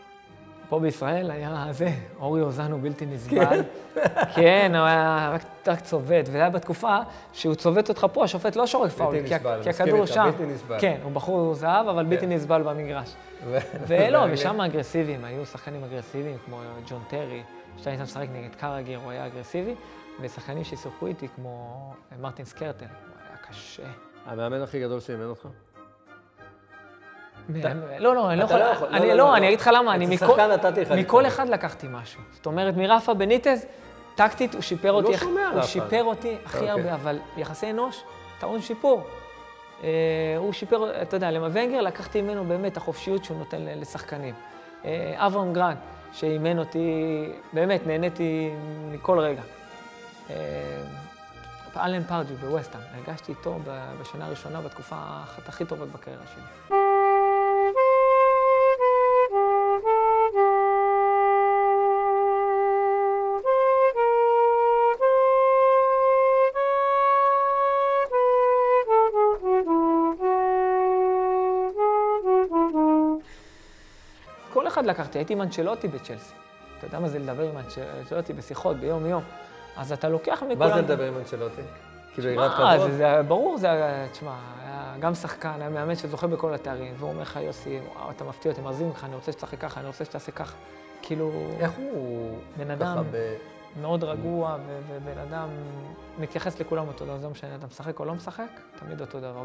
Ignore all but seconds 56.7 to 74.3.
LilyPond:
\new Staff \with { instrumentName = "saxophone" } { \time 4/4 \tempo 4 = 116 g'2 c''2 | b'4 g'4 a'4 g'4~ | g'1~ | g'4 c''4 ais'2 |
c''2. cis''4~ | cis''2 b'4. a'8 | gis'8 fis'8 e'4 fis'2~ | fis'4 gis'4 fis'8 e'8 dis'4 | }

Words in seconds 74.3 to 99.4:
כל אחד לקחתי, הייתי עם אנצ'לוטי בצ'לסי. אתה יודע מה זה לדבר עם אנצ'לוטי בשיחות ביום-יום? אז אתה לוקח מכולם... מה זה לדבר עם אנצ'לוטי? כאילו יראת כבוד? זה, זה ברור, זה, היה- תשמע, היה גם שחקן, היה מאמן שזוכה בכל התארים, והוא אומר לך, יוסי, וואו, אתה מפתיע אותי, מרזים ממך, אני רוצה שתשחק ככה, אני רוצה שתעשה ככה. כאילו, איך הוא בן אדם ב... מאוד רגוע, ו- ובן אדם מתייחס לכולם אותו דבר, זה לא משנה, אתה משחק או לא משחק, תמיד אותו דבר.